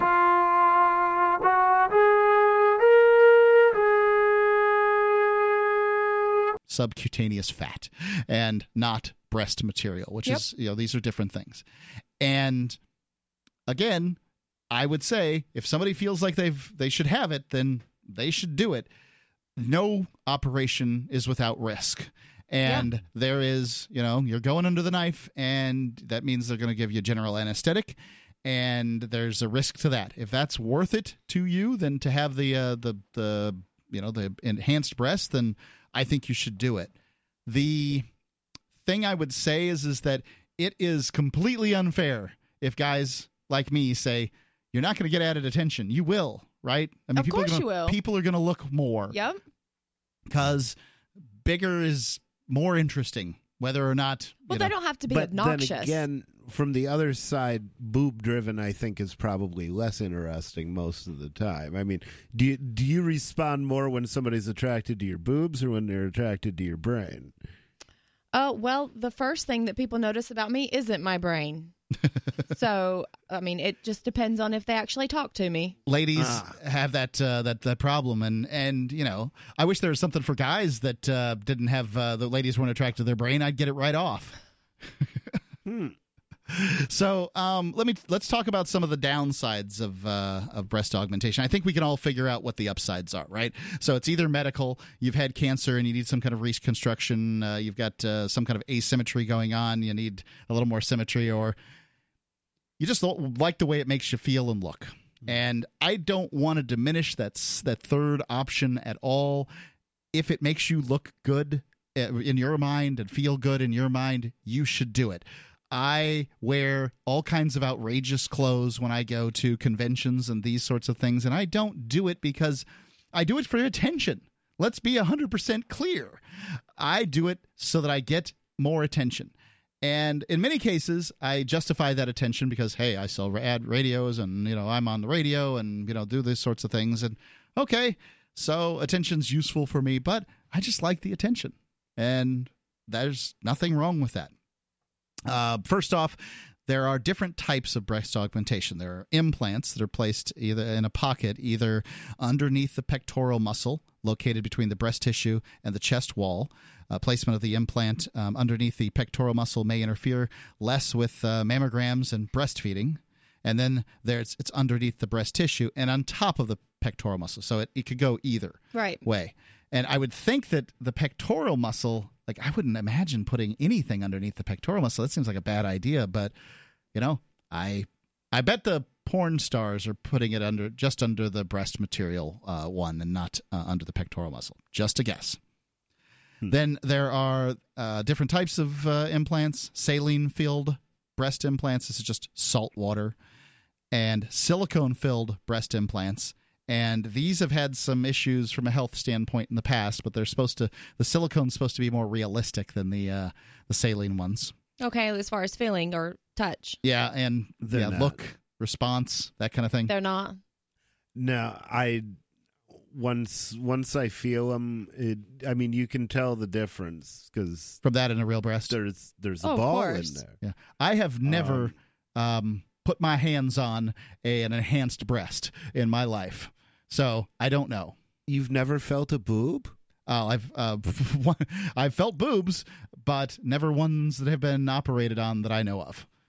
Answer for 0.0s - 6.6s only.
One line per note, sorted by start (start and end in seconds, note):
0.00 1.40 F4
1.43 1.90 F#4
1.90 2.79 G#4
2.79 3.73 A#4
3.73 6.55 G#4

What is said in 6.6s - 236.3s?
subcutaneous fat and not breast material, which Yep. is you know these are different things. And again, I would say if somebody feels like they've they should have it, then they should do it. No operation is without risk. And there is, you know, you're going under the knife, and that means they're going to give you general anesthetic, and there's a risk to that. If that's worth it to you, then to have the uh, the the you know the enhanced breast, then I think you should do it. The thing I would say is is that it is completely unfair if guys like me say you're not going to get added attention. You will, right? I Of people course are gonna, you will. People are going to look more Yep. because bigger is more interesting, whether or not. you Well, know- they don't have to be but obnoxious. then again, from the other side, boob driven, I think is probably less interesting most of the time. I mean, do you, do you respond more when somebody's attracted to your boobs or when they're attracted to your brain? Oh, well, the first thing that people notice about me isn't my brain. so, I mean, it just depends on if they actually talk to me. ladies Ah. have that uh, that that problem, and and you know, I wish there was something for guys that uh, didn't have uh, the ladies weren't attracted to their brain. I'd get it right off. So um, let me let's talk about some of the downsides of uh, of breast augmentation. I think we can all figure out what the upsides are, right? So it's either medical, you've had cancer and you need some kind of reconstruction, uh, you've got uh, some kind of asymmetry going on, you need a little more symmetry, or you just don't like the way it makes you feel and look. And I don't want to diminish that that third option at all. If it makes you look good uh, in your mind and feel good in your mind, you should do it. I wear all kinds of outrageous clothes when I go to conventions and these sorts of things, and I don't do it because I do it for attention. Let's be 100% clear. I do it so that I get more attention. And in many cases, I justify that attention because, hey, I sell ad radios and, you know, I'm on the radio and, you know, do these sorts of things. And okay, so attention's useful for me, but I just like the attention. And there's nothing wrong with that. Uh, first off, there are different types of breast augmentation. There are implants that are placed either in a pocket, either underneath the pectoral muscle located between the breast tissue and the chest wall. Uh, placement of the implant um, underneath the pectoral muscle may interfere less with uh, mammograms and breastfeeding. And then there's it's underneath the breast tissue and on top of the pectoral muscle. So it, it could go either Right. way. And I would think that the pectoral muscle, like I wouldn't imagine putting anything underneath the pectoral muscle. That seems like a bad idea, but you know, I I bet the porn stars are putting it under just under the breast material uh, one and not uh, under the pectoral muscle. Just a guess. Then there are uh, different types of uh, implants. Saline filled breast implants. This is just salt water and silicone filled breast implants. And these have had some issues from a health standpoint in the past, but they're supposed to the silicone's supposed to be more realistic than the uh, the saline ones. Okay, as far as feeling or touch, Yeah, and They're yeah, look, response, that kind of thing. they're not. No, I once once I feel them, it, I mean, you can tell the difference because From that in a real breast. there's there's a Oh, of ball in there. Yeah, I have never um, put my hands on a, an enhanced breast in my life, so I don't know. You've never felt a boob? Oh, I've uh, I've felt boobs, but never ones that have been operated on that I know of.